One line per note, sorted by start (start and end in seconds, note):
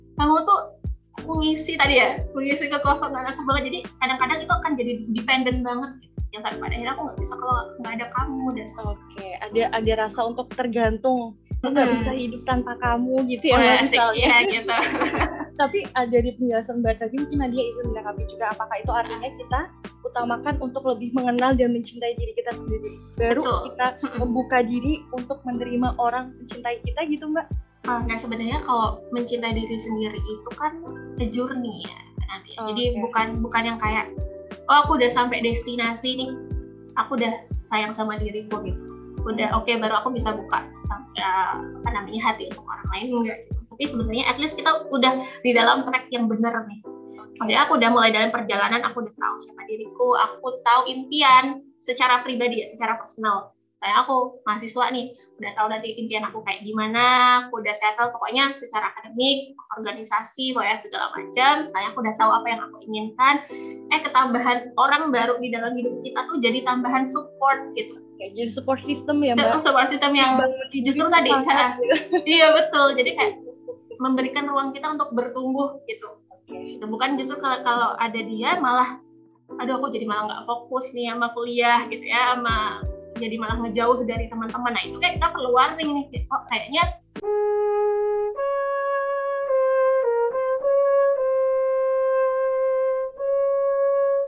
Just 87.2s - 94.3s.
87.22 88.35 G#4
88.35 89.47 C#5
89.47 90.03 C5
90.03 90.31 A#4
90.31 90.59 C5
90.61 91.16 C#5
91.16 93.14 C5
93.16 94.27 C#5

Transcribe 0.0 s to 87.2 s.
kamu tuh mengisi tadi ya mengisi kekosongan aku banget jadi kadang-kadang itu akan jadi dependent banget gitu. yang sampai pada akhirnya aku nggak bisa kalau nggak ada kamu dan Oke, ada ada rasa untuk tergantung. Aku nggak Mm-mm. bisa hidup tanpa kamu gitu ya, Oh, ya, asik misalnya. ya gitu Tapi uh, dari penjelasan Mbak tadi mungkin Nadia ingin menanggapi juga apakah itu artinya kita utamakan untuk lebih mengenal dan mencintai diri kita sendiri. Baru Betul. kita membuka diri untuk menerima orang mencintai kita gitu, Mbak. Ah, Nah sebenarnya kalau mencintai diri sendiri itu kan a journey ya nanti. Oh, Jadi bukan bukan yang kayak oh aku udah sampai destinasi nih, aku udah sayang sama diriku gitu. Udah oke baru aku bisa buka sampai uh, apa namanya hati untuk orang lain enggak. gitu. Tapi sebenarnya at least kita udah di dalam track yang benar nih. Maksudnya aku udah mulai dalam perjalanan, aku udah tahu siapa diriku, aku tahu impian secara pribadi ya, secara personal. Kayak aku mahasiswa nih, udah tahu nanti impian aku kayak gimana, aku udah settle pokoknya secara akademik, organisasi, pokoknya segala macam. Saya aku udah tahu apa yang aku inginkan. Eh ketambahan orang baru di dalam hidup kita tuh jadi tambahan support gitu. Kayak jadi support system ya, Mbak. Support system yang justru tadi, gitu. iya betul. Jadi kayak memberikan ruang kita untuk bertumbuh gitu. Gitu. Bukan justru kalau kalau ada dia malah aduh aku jadi malah nggak fokus nih sama kuliah gitu ya sama jadi malah ngejauh dari teman-teman nah itu kayak kita perlu warning nih kok kayaknya